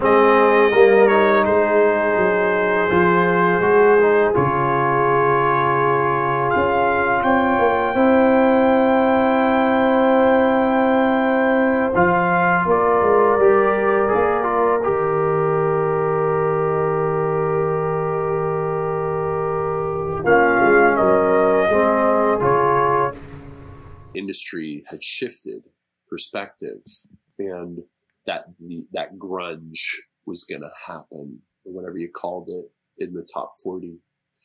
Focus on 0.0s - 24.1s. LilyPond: <<
  \new Staff \with { instrumentName = "trumpet" } { \time 4/4 \tempo 4 = 83 dis''4. cis''8 c''2~ | c''2 cis''2~ | cis''4 f''4 g''2~ | g''1~ |
g''8 f''4 d''2~ d''8~ | d''8 dis''2.~ dis''8~ | dis''1 | f''4 dis''2 cis''4 | }
  \new Staff \with { instrumentName = "horn" } { \time 4/4 gis'4 ais'4 gis'2~ | gis'1~ | gis'2 cis''4 c''4~ | c''1~ |
c''4. ais'2~ ais'8~ | ais'1~ | ais'1 | f'4 ais'4 gis'2 | }
  \new Staff \with { instrumentName = "trombone" } { \time 4/4 c'4 ais8 dis'2~ dis'8 | f'4 fis'8 dis'8 f'2~ | f'2. e'4~ | e'1~ |
e'8 f'2 g'4 gis'8 | f'8 g'2.~ g'8~ | g'1 | cis'2 c'4 f'4 | }
  \new Staff \with { instrumentName = "tuba" } { \time 4/4 gis4 g4 gis4 fis4 | f4 gis4 cis2~ | cis4 cis'4 c'8 ais8 c'4~ | c'1~ |
c'8 f4 ais8 gis8 g4 ais8~ | ais8 dis2.~ dis8~ | dis1 | ais8 gis8 fis4 gis4 cis4 | }
>>